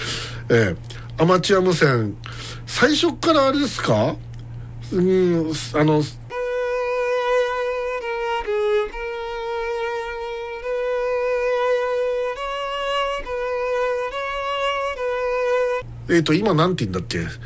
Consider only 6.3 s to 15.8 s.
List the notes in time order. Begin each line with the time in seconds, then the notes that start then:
6.30 B4
8.00 A#4
8.45 G#4
8.92 A#4
10.62 B4
12.36 C#5
13.25 B4
14.11 C#5
14.96 B4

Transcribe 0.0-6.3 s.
ええアマチュア無線最初からあれですか？うんあの